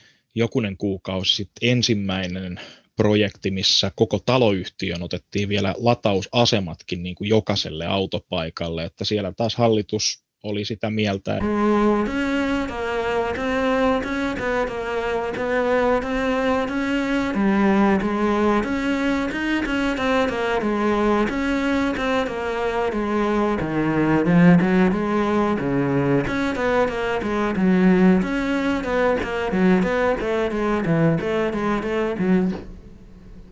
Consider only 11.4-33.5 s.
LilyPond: \new Staff \with { instrumentName = "cello" } { \time 4/4 \tempo 4 = 91 gis4 cis'4 ais4 c'4 | cis'8 b8 ais4 b4 c'4 | cis'4 g4 gis4 cis'4 | dis'8 cis'8 c'8 ais8 gis4 cis'4 |
c'8 ais4 gis4 dis4 f8 | fis8 gis4 cis4 cis'8 b8 ais8 | gis8 fis4 cis'4 b8 ais8 fis8 | b8 a8 gis8 e8 a8 gis8 a8 fis8 | }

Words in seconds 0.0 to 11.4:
jokunen kuukausi sitten ensimmäinen projekti, missä koko taloyhtiön otettiin vielä latausasematkin niin kuin jokaiselle autopaikalle, että siellä taas hallitus oli sitä mieltä,